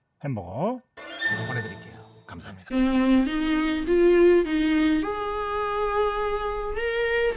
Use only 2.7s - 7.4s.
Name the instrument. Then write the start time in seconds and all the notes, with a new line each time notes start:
viola
2.71 C4
3.26 D#4
3.87 F4
4.45 D#4
5.02 G#4
6.76 A#4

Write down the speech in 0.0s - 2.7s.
햄버거 보내드릴게요. 감사합니다.